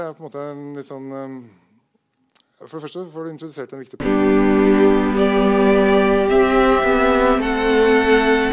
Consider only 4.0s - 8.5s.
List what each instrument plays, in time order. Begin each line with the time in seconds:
4.00 cello G3, viola B3, violin D4 G4
5.15 violin G4 D5
6.28 viola C4, cello C4, violin E5
6.83 cello B3
7.37 cello A3, violin A4 F#5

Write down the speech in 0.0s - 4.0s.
er, på en måte en litt sånn um, For det første får du introdusert en viktig